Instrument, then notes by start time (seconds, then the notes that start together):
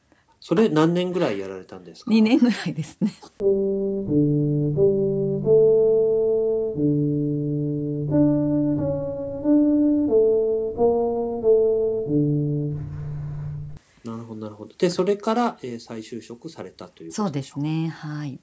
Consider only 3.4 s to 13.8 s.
tuba
3.40 G3
4.07 D3
4.75 G3
5.44 A3
6.75 D3
8.10 D4
8.77 C#4
9.42 D4
10.08 A3
10.77 A#3
11.42 A3
12.06 D3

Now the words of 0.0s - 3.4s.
それ何年ぐらいやられたんですか？2年ぐらいですね